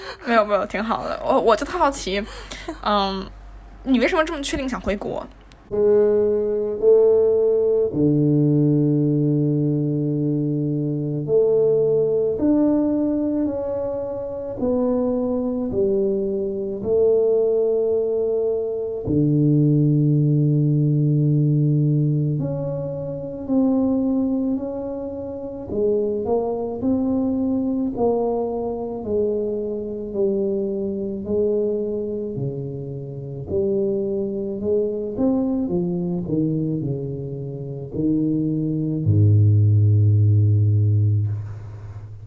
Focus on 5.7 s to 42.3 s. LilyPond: \new Staff \with { instrumentName = "tuba" } { \time 4/4 \tempo 4 = 54 gis4 a4 d2~ | d4 a4 d'4 cis'4 | b4 g4 a2 | d2. cis'4 |
c'4 cis'4 gis8 ais8 c'4 | ais4 gis4 g4 gis4 | cis4 g4 gis8 c'8 f8 dis8 | cis4 dis4 gis,2 | }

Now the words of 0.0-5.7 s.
没有没有，挺好的。我我就特好奇，嗯，你为什么这么确定想回国？